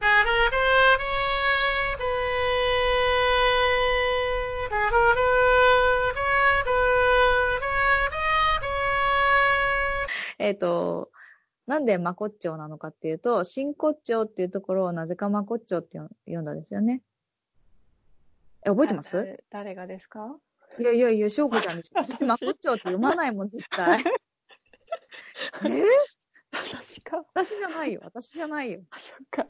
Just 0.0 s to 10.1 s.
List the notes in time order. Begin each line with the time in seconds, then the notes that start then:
0.01 G#4
0.25 A#4
0.51 C5
0.98 C#5
1.99 B4
4.70 G#4
4.91 A#4
5.15 B4
6.15 C#5
6.65 B4
7.61 C#5
8.11 D#5
8.61 C#5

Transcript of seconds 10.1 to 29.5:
えっと、なんでまこっちょうなのかっていうと、真骨頂っていうところをなぜかまこっちょうって読んだんですよね。え、覚えてます？誰誰がですか？いやいやいや、しょうこちゃんでしょ。私まこっちょうって読まないもん、絶対。え？確か。私じゃないよ。私じゃないよ。あ、そっか。